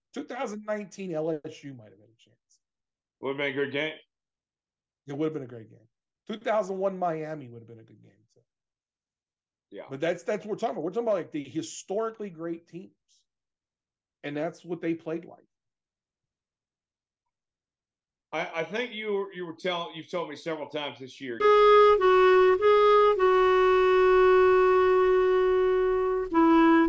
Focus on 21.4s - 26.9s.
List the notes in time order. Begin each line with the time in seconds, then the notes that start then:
21.40 G#4
21.98 F#4
22.58 G#4
23.16 F#4
26.31 E4